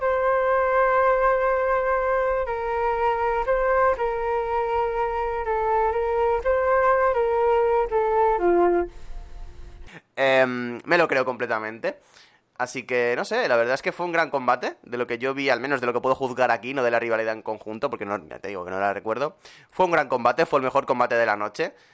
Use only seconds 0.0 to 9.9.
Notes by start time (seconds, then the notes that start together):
0.00 C5
2.46 A#4
3.46 C5
3.97 A#4
5.45 A4
5.91 A#4
6.44 C5
7.13 A#4
7.90 A4
8.38 F4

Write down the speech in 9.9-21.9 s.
em, me lo creo completamente. Así que, no sé, la verdad es que fue un gran combate, de lo que yo vi, al menos de lo que puedo juzgar aquí, no de la rivalidad en conjunto, porque no, ya te digo que no la recuerdo. Fue un gran combate, fue el mejor combate de la noche.